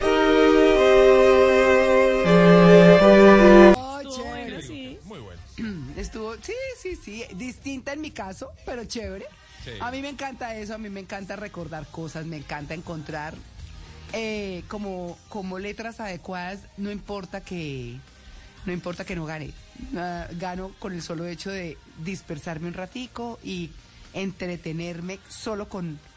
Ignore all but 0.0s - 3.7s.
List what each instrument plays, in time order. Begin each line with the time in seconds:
0.00 cello D#4, viola G4, violin A#4 D#5
0.74 cello C4, violin C5
2.24 cello F3, viola G#4, violin D5
2.99 cello G3, viola G4, violin B4
3.39 viola F4